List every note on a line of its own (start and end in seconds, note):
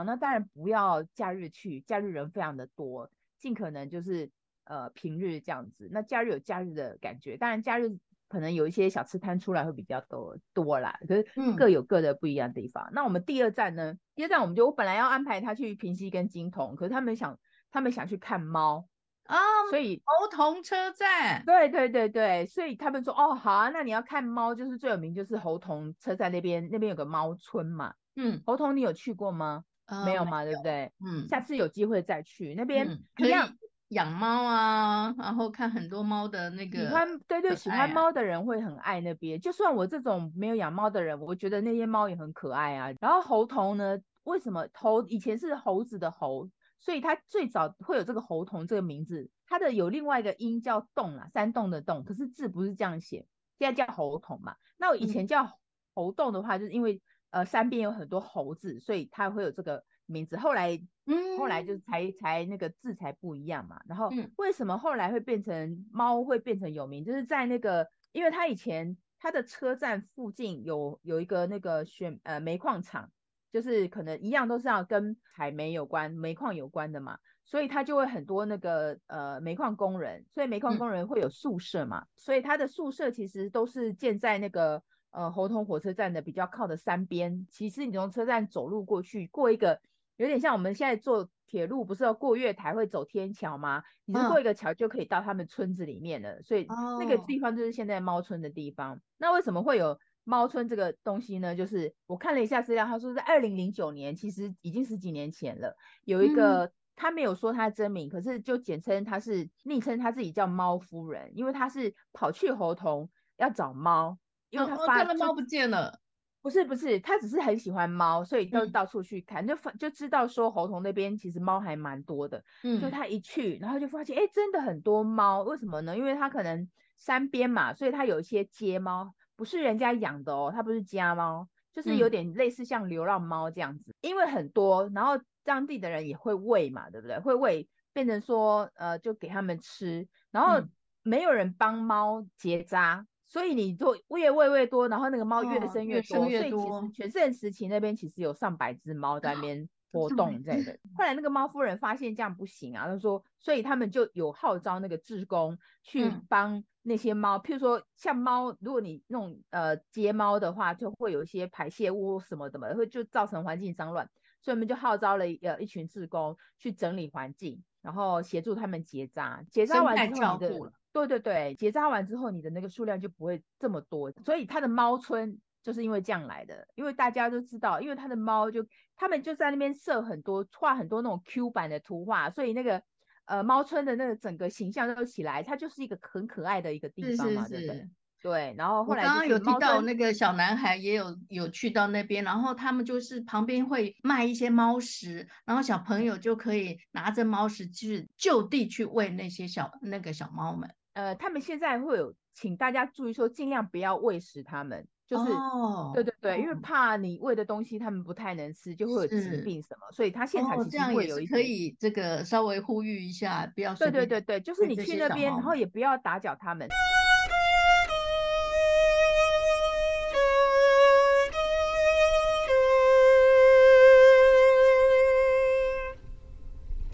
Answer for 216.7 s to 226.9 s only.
216.70 217.28 F#5
217.30 217.87 F5
217.87 220.13 D#5
220.13 221.28 C#5
221.33 222.47 D#5
222.47 225.93 C5